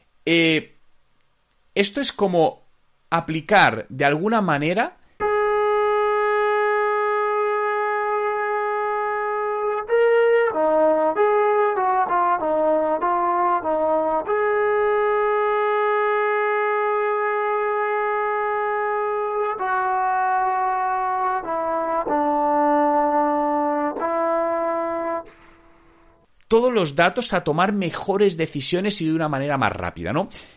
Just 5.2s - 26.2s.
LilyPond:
\new Staff \with { instrumentName = "trombone" } { \time 4/4 \tempo 4 = 96 gis'1~ | gis'2.~ gis'8 ais'8~ | ais'8 dis'4 gis'4 fis'8 f'8 dis'8~ | dis'8 f'4 dis'4 gis'4.~ |
gis'1~ | gis'2. fis'4~ | fis'2 e'4 d'4~ | d'2 e'2 | }